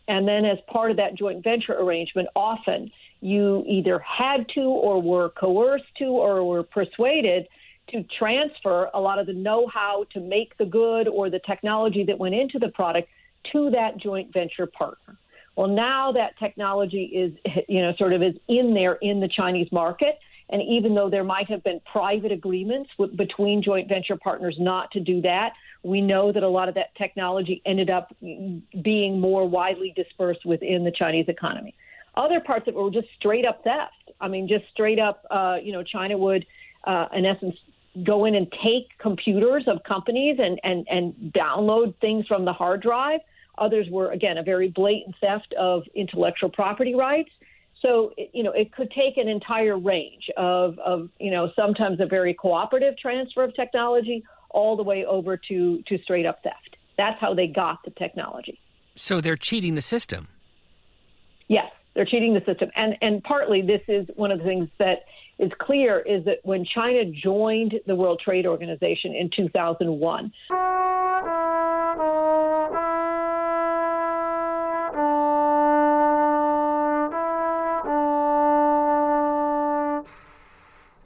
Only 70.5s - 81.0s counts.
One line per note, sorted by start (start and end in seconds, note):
70.50 71.23 F#4
71.24 71.97 E4
71.97 72.70 D#4
72.73 74.92 E4
74.93 77.11 D4
77.11 77.84 E4
77.85 80.05 D4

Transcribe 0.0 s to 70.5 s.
And then, as part of that joint venture arrangement, often you either had to or were coerced to or were persuaded to transfer a lot of the know how to make the good or the technology that went into the product to that joint venture partner. Well, now that technology is, you know, sort of is in there in the Chinese market. And even though there might have been private agreements between joint venture partners not to do that, we know that a lot of that technology ended up being more widely dispersed within the Chinese economy. Other parts of it were just straight up theft. I mean, just straight up, uh, you know, China would, uh, in essence, go in and take computers of companies and, and, and download things from the hard drive. Others were, again, a very blatant theft of intellectual property rights. So, you know, it could take an entire range of, of, you know, sometimes a very cooperative transfer of technology all the way over to, to straight up theft. That's how they got the technology. So they're cheating the system. Yes, they're cheating the system. And, and partly this is one of the things that is clear is that when China joined the World Trade Organization in 2001,